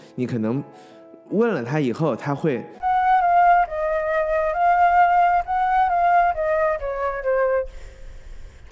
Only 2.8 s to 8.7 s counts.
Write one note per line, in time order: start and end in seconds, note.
2.80 3.21 F#5
3.21 3.66 F5
3.67 4.53 D#5
4.53 5.43 F5
5.45 5.89 F#5
5.89 6.34 F5
6.34 6.79 D#5
6.79 7.23 C#5
7.23 7.67 C5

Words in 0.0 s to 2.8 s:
你可能问了他以后，他会